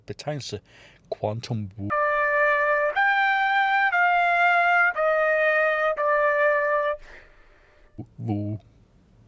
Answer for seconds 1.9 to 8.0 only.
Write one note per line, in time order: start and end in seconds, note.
1.90 2.92 D5
2.94 3.92 G5
3.92 4.93 F5
4.95 5.96 D#5
5.97 6.98 D5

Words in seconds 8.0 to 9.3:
woo.